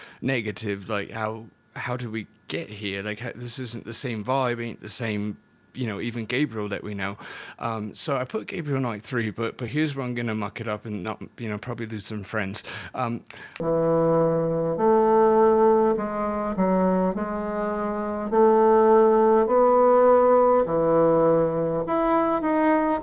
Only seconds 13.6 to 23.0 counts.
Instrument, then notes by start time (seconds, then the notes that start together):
bassoon
13.60 E3
14.77 A3
15.96 G#3
16.56 F#3
17.15 G#3
18.30 A3
19.47 B3
20.65 E3
21.87 E4
22.41 D#4